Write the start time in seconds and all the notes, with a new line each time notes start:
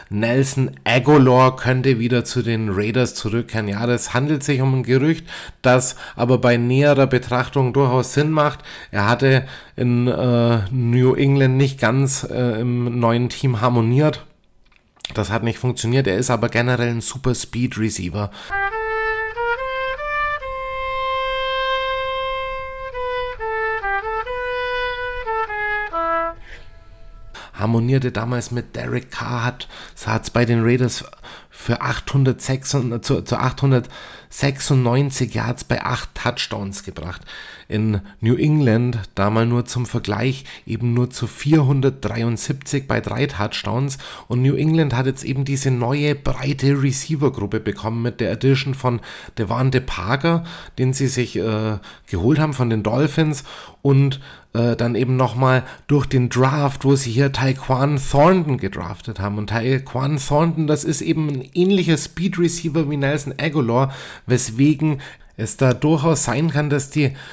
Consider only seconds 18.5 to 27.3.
18.50 G4
18.70 A4
19.35 A#4
19.56 C5
19.97 D5
20.40 C5
22.92 B4
23.39 A4
23.81 G4
24.02 A4
24.25 B4
25.25 A4
25.47 G#4
25.91 E4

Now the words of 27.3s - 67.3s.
Harmonierte damals mit Derek Carr, hat es bei den Raiders für 806, zu, zu 896 Yards bei 8 Touchdowns gebracht. In New England, da mal nur zum Vergleich, eben nur zu 473 bei 3 Touchdowns. Und New England hat jetzt eben diese neue breite Receiver-Gruppe bekommen mit der Addition von Devante Parker, den sie sich äh, geholt haben von den Dolphins und äh, dann eben nochmal durch den Draft, wo sie hier Taekwon Thornton gedraftet haben. Und Taekwon Thornton, das ist eben ein ähnlicher Speed Receiver wie Nelson Aguilar, weswegen es da durchaus sein kann, dass die